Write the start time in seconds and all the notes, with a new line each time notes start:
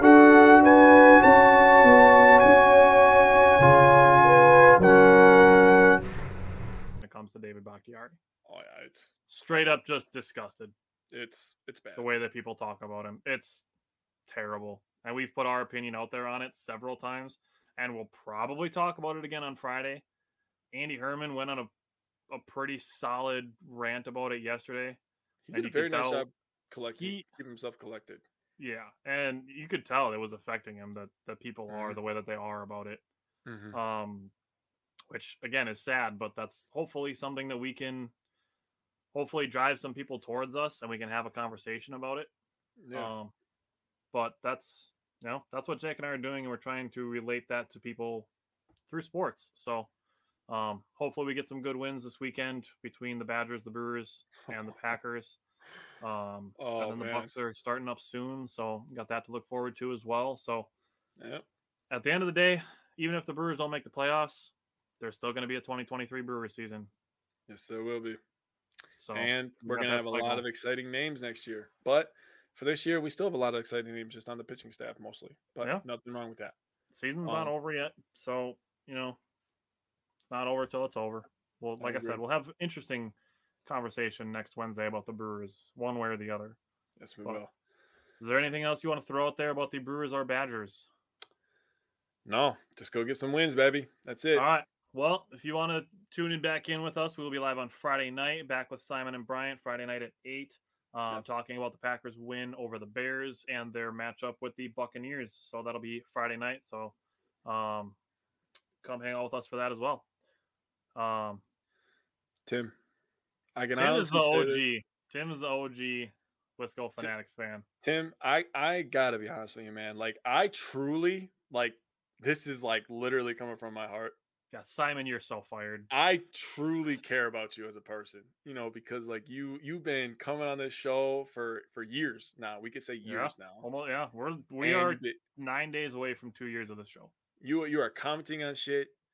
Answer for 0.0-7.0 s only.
0.00 D4 F#4 A4 F#5
0.62 B4 G#5
1.21 C#4 C#5 A5
1.83 B3
2.39 C#4 G#5
3.59 C#3 F4
4.24 B4
4.78 F#3 C#4 A#4 F#5